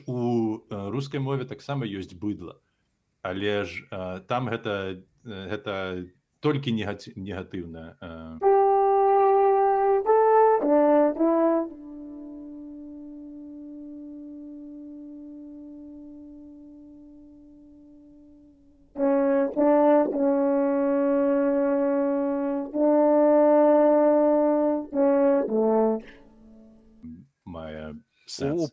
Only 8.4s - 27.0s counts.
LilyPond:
\new Staff \with { instrumentName = "horn" } { \time 4/4 \tempo 4 = 109 g'2. a'4 | d'4 e'4 d'2~ | d'1~ | d'1~ |
d'2.~ d'16 cis'8.~ | cis'16 d'4 cis'2~ cis'8.~ | cis'2 d'2~ | d'2 cis'4 a4 | }